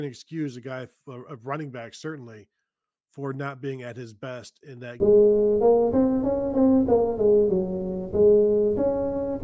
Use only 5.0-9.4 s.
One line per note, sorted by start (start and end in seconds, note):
5.00 5.60 G#3
5.60 5.92 A#3
5.92 6.23 C4
6.23 6.53 C#4
6.53 6.85 C4
6.87 7.17 A#3
7.17 7.49 G#3
7.49 8.12 F#3
8.13 8.76 G#3
8.76 9.39 C#4